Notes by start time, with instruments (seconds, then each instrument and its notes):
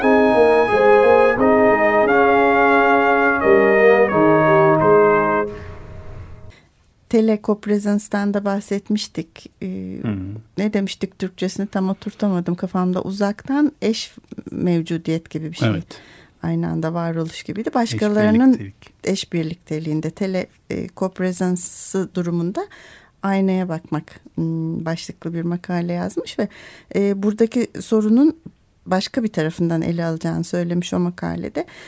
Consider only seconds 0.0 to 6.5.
0.00 tuba C4, trombone D#4, horn G#4, trumpet G#5
0.34 tuba A#3, horn A#4
0.67 tuba G#3, trombone G#4, horn C5
1.02 tuba A#3
1.36 tuba C4, trombone D#4, horn G#4, trumpet D#5
1.71 tuba G#3
2.03 tuba C#4, trombone C#4, trumpet F5
3.40 tuba G3, horn A#4, trumpet D#5
3.79 trombone A#3
4.08 tuba D#3, trombone D#4, horn G#4, trumpet C#5
4.46 horn G4
4.80 tuba G#3, horn G#4, trumpet C5